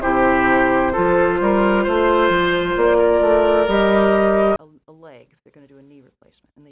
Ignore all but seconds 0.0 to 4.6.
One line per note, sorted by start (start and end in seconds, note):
0.00 0.94 C3
0.00 0.92 E4
0.00 0.92 G4
0.00 2.73 C5
0.92 1.40 F3
0.92 3.66 F4
0.92 1.37 A4
1.40 1.86 G3
1.40 1.83 A#4
1.83 2.29 A3
1.83 2.97 C5
2.29 2.74 F3
2.76 3.20 A#3
2.76 3.67 D5
2.98 4.56 A#4
3.20 3.66 A3
3.67 4.56 G3
3.67 4.56 G4
3.67 4.56 D#5